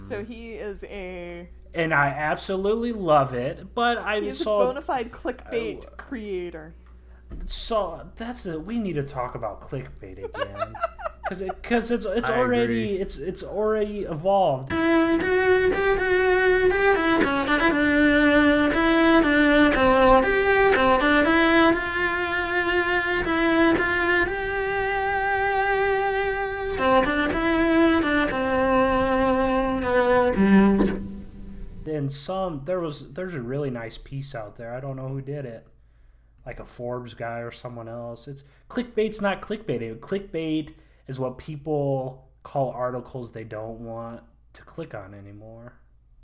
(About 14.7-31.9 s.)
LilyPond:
\new Staff \with { instrumentName = "cello" } { \time 4/4 \tempo 4 = 119 e'4 fis'4 g'8 fis'4. | g'8 e'8 cis'8 d'16 e'16 d'2 | e'4 d'4 c'4 g'4 | c'8 d'8 e'4 f'2~ |
f'4 e'4 f'4 g'4~ | g'1 | c'8 d'8 e'4. d'8 c'4~ | c'2 b4 g4 | }